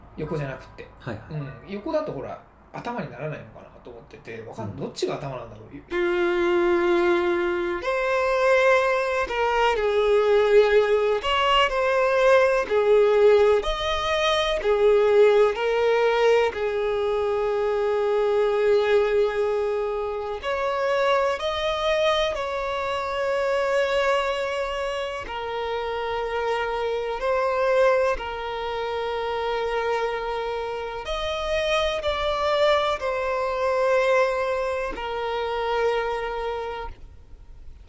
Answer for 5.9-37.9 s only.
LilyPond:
\new Staff \with { instrumentName = "violin" } { \time 4/4 \tempo 4 = 62 f'2 c''4. ais'8 | gis'4. cis''8 c''4 gis'4 | dis''4 gis'4 ais'4 gis'4~ | gis'2. cis''4 |
dis''4 cis''2. | ais'2 c''4 ais'4~ | ais'2 dis''4 d''4 | c''2 ais'2 | }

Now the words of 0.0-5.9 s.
横じゃなくって、はいはい、うん、横だとほら頭にならないのかなと思っててわかんうん。どっちが頭なんだろう？